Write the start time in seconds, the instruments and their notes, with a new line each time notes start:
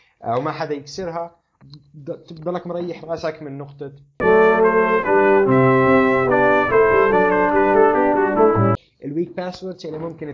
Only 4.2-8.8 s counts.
4.20 tuba F#3, trombone A3, horn A4, trumpet D5
4.63 trumpet C5
5.03 tuba G3, trombone D4, horn G4, trumpet B4
5.44 tuba C3, trombone C4
5.50 trumpet E5
5.85 tuba C4
6.25 tuba B3, trombone D4, trumpet D5
6.68 tuba A3, trombone E4, horn A4, trumpet C5
6.91 tuba G3
7.11 tuba F#3, trombone D4, trumpet D5
7.30 trumpet C5
7.52 tuba G3, horn G4, trumpet B4
7.73 tuba A3, trumpet A4
7.93 tuba B3, horn D4, trumpet G4
8.13 tuba G3, trumpet F#4
8.33 trombone A3, tuba A3, trumpet E4
8.54 tuba A2, trombone G3, horn C#4